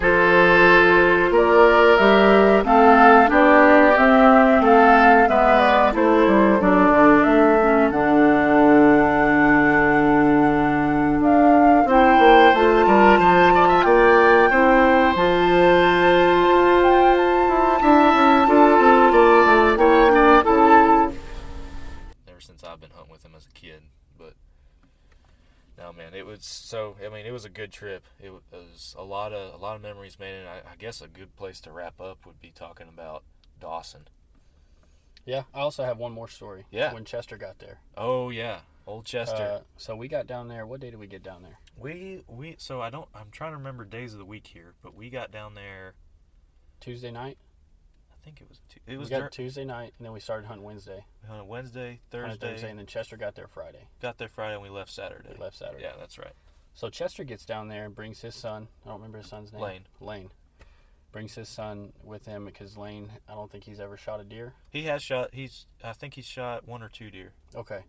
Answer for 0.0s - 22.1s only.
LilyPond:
<<
  \new Staff \with { instrumentName = "flute" } { \time 4/4 \tempo 4 = 91 c''2 d''4 e''4 | f''4 d''4 e''4 f''4 | e''8 d''8 c''4 d''4 e''4 | fis''1~ |
fis''4 f''4 g''4 a''4~ | a''4 g''2 a''4~ | a''4. g''8 a''2~ | a''2 g''4 a''4 | }
  \new Staff \with { instrumentName = "oboe" } { \time 4/4 a'2 ais'2 | a'4 g'2 a'4 | b'4 a'2.~ | a'1~ |
a'2 c''4. ais'8 | c''8 d''16 e''16 d''4 c''2~ | c''2. e''4 | a'4 d''4 cis''8 d''8 a'4 | }
  \new Staff \with { instrumentName = "clarinet" } { \time 4/4 f'2. g'4 | c'4 d'4 c'2 | b4 e'4 d'4. cis'8 | d'1~ |
d'2 e'4 f'4~ | f'2 e'4 f'4~ | f'2. e'4 | f'2 e'8 d'8 e'4 | }
  \new Staff \with { instrumentName = "bassoon" } { \time 4/4 f2 ais4 g4 | a4 b4 c'4 a4 | gis4 a8 g8 fis8 d8 a4 | d1~ |
d4 d'4 c'8 ais8 a8 g8 | f4 ais4 c'4 f4~ | f4 f'4. e'8 d'8 cis'8 | d'8 c'8 ais8 a8 ais4 cis4 | }
>>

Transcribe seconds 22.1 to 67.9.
Ever since I've been hunting with him as a kid. But no, man, it was so. I mean, it was a good trip. It was a lot of a lot of memories made, and I, I guess a good place to wrap up would be talking about Dawson. Yeah, I also have one more story. Yeah. When Chester got there. Oh yeah, old Chester. Uh, so we got down there. What day did we get down there? we we so I don't. I'm trying to remember days of the week here, but we got down there. Tuesday night. I think it was it was we got dur- Tuesday night, and then we started hunting Wednesday. we hunted Wednesday, Hunted Thursday, Thursday, and then Chester got there Friday. got there Friday, and we left Saturday. We left Saturday. Yeah, that's right. So Chester gets down there and brings his son. I don't remember his son's name. Lane. Lane. Brings his son with him because Lane, I don't think he's ever shot a deer. He has shot. He's. I think he's shot one or two deer Okay.